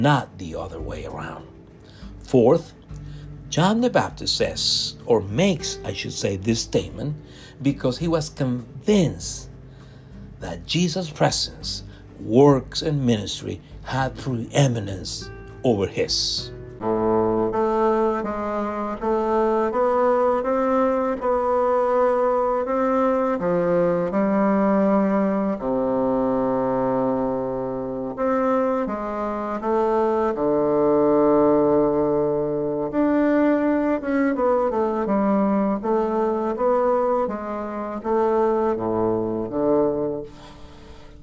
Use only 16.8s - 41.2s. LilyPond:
\new Staff \with { instrumentName = "bassoon" } { \time 4/4 \tempo 4 = 82 a,4 a4 gis4 a4 | b4 c'4 b2 | c'4 f4 g2 | c2.~ c8 c'8~ |
c'8 gis4 a4 d4.~ | d2 d'4. cis'8 | b8 a8 g4 a4 b4 | gis4 a4 a,4 d4 | }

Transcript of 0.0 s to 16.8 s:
not the other way around. Fourth, John the Baptist says, or makes, I should say, this statement because he was convinced that Jesus' presence, works, and ministry had preeminence over his,